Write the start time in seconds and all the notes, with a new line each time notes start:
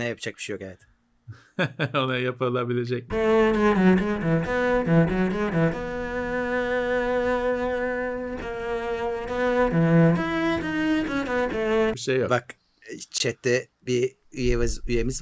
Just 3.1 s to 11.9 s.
3.10 A3
3.55 G#3
3.75 F#3
3.99 G#3
4.22 E3
4.45 B3
4.85 E3
5.10 F#3
5.31 G#3
5.52 E3
5.72 B3
8.41 A#3
9.28 B3
9.71 E3
10.16 E4
10.61 D#4
11.07 C#4
11.26 B3
11.52 A3